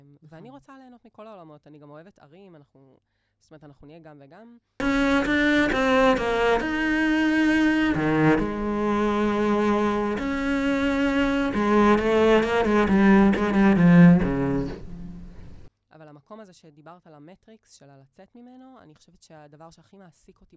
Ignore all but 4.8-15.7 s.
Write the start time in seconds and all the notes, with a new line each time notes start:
4.80 C#4
5.25 D4
5.72 C4
6.17 A#3
6.60 D#4
7.95 D#3
8.38 G#3
10.18 C#4
11.54 G#3
11.98 A3
12.43 A#3
12.65 G#3
12.88 G3
13.35 G#3
13.54 G3
13.76 F3
14.23 C#3